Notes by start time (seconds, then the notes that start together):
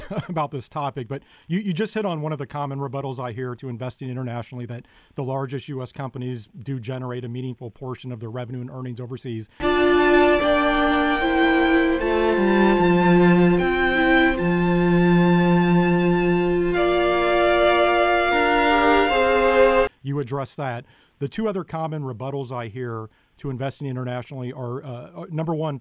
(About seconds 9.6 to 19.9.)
9.60 D4 F4 D5 A5
10.39 A#3 D4 G5
11.20 E4 C5
11.99 A3 F4 A5
12.37 G3
12.79 F3
13.58 C4 G5
13.95 E4
14.35 F3 F4 A5
16.73 A#3 D5 F5
18.30 D4 A#4
18.69 G4
19.09 C4 G#4 C5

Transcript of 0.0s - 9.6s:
about this topic. But you, you just hit on one of the common rebuttals I hear to investing internationally that the largest U.S. companies do generate a meaningful portion of their revenue and earnings overseas.